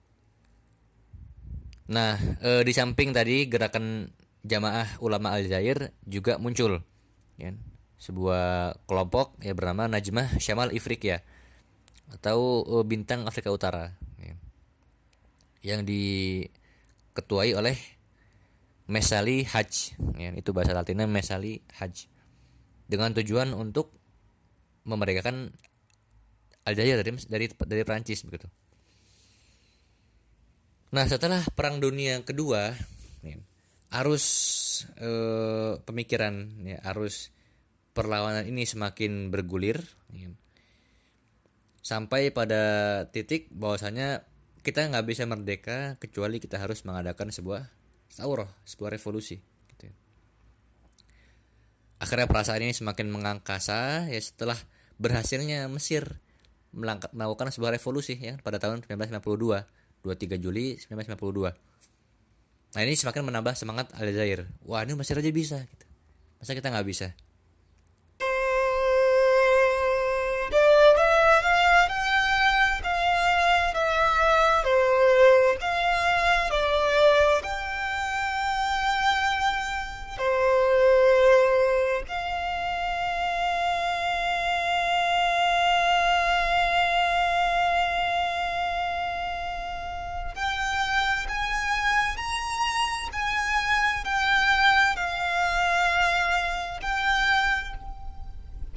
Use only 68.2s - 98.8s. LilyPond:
\new Staff \with { instrumentName = "violin" } { \time 4/4 \tempo 4 = 65 c''2~ c''8 d''8 e''8 f''8 | g''4 f''4 e''4 c''4 | f''4 d''4 g''2~ | g''4 c''2 f''4~ |
f''1~ | f''1 | g''4 gis''4 ais''4 gis''4 | g''4 f''2 g''4 | }